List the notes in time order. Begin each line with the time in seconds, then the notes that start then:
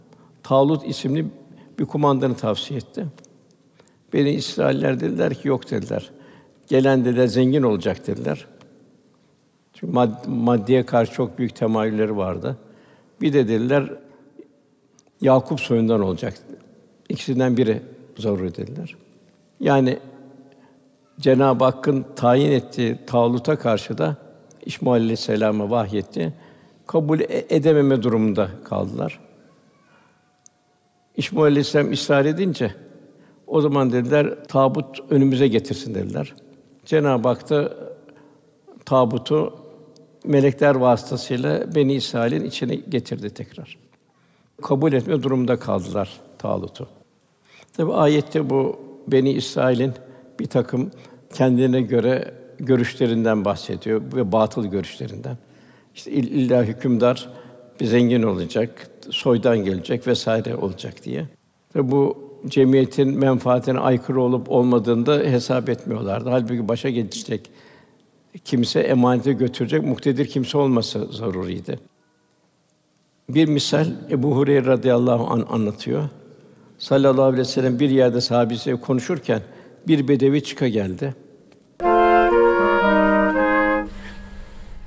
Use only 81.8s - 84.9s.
81.80 A3 F4 C5 F5
82.28 A#3 A#4 C#5
82.58 G#3
82.80 G3 D#4 D#5
83.33 G#3 G#4 C5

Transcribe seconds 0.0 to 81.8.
Talut isimli bir kumandanı tavsiye etti. Beni İsrailler dediler ki yok dediler. Gelen dediler zengin olacak dediler. Çünkü mad- maddeye karşı çok büyük temayülleri vardı. Bir de dediler Yakup soyundan olacak. İkisinden biri zaruri dediler. Yani Cenab-ı Hakk'ın tayin ettiği Talut'a karşı da İsmail Aleyhisselam'a vahyetti. Kabul e- edememe durumunda kaldılar. İsmail Aleyhisselam ısrar edince o zaman dediler tabut önümüze getirsin dediler. Cenab-ı Hak da tabutu melekler vasıtasıyla Beni İsrail'in içine getirdi tekrar. Kabul etme durumunda kaldılar Talut'u. Tabi ayette bu Beni İsrail'in bir takım kendine göre görüşlerinden bahsediyor ve batıl görüşlerinden. İşte illa hükümdar bir zengin olacak, soydan gelecek vesaire olacak diye. Ve bu cemiyetin menfaatine aykırı olup olmadığını da hesap etmiyorlardı. Halbuki başa geçecek kimse emanete götürecek muktedir kimse olması zaruriydi. Bir misal Ebu Hureyre radıyallahu an anlatıyor. Sallallahu aleyhi ve sellem bir yerde sahabesiyle konuşurken bir bedevi çıka geldi.